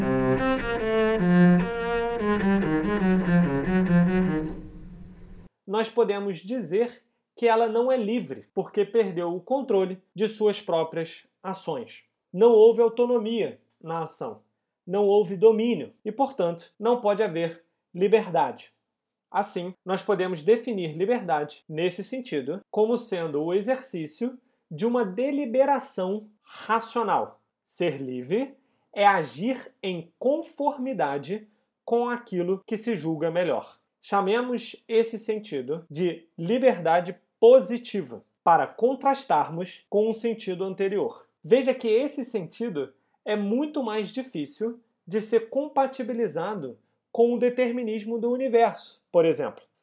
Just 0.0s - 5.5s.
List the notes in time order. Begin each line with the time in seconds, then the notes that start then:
0.00 C3
0.38 C4
0.60 A#3
0.79 A3
1.19 F3
1.61 A#3
2.19 G#3
2.41 G3
2.64 D#3
2.84 G#3
3.00 F#3
3.27 F3
3.44 C#3
3.66 F#3
3.87 F3
4.07 F#3
4.26 D#3